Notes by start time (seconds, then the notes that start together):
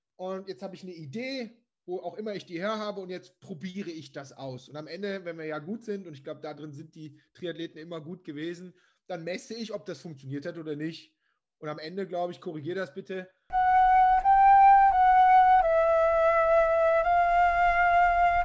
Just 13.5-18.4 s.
13.50 F#5
14.22 G5
14.91 F#5
15.62 E5
17.03 F5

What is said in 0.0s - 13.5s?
und jetzt habe ich eine Idee, wo auch immer ich die her habe und jetzt probiere ich das aus. Und am Ende, wenn wir ja gut sind, und ich glaube, da drin sind die Triathleten immer gut gewesen, dann messe ich, ob das funktioniert hat oder nicht. Und am Ende, glaube ich, korrigiere das bitte,